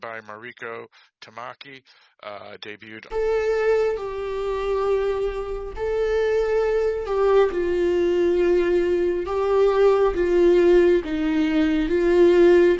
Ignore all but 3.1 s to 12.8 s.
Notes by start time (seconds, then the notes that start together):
3.11 A4
3.97 G4
5.76 A4
7.05 G4
7.51 F4
9.25 G4
10.14 F4
11.04 D#4
11.88 F4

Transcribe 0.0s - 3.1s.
by Mariko Tamaki, uh, debuted